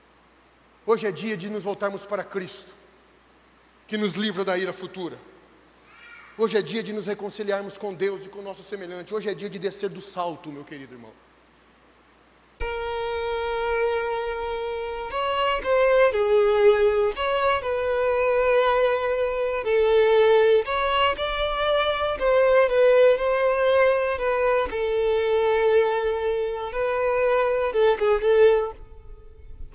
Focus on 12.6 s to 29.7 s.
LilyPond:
\new Staff \with { instrumentName = "violin" } { \time 4/4 \tempo 4 = 119 ais'1~ | ais'4 cis''4 c''4 gis'4~ | gis'4 cis''4 b'2~ | b'2 a'2 |
cis''4 d''2 c''4 | b'4 c''2 b'4 | a'1 | b'2 a'8 gis'8 a'4 | }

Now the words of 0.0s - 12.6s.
Hoje é dia de nos voltarmos para Cristo, que nos livra da ira futura. Hoje é dia de nos reconciliarmos com Deus e com o nosso semelhante. Hoje é dia de descer do salto, meu querido irmão.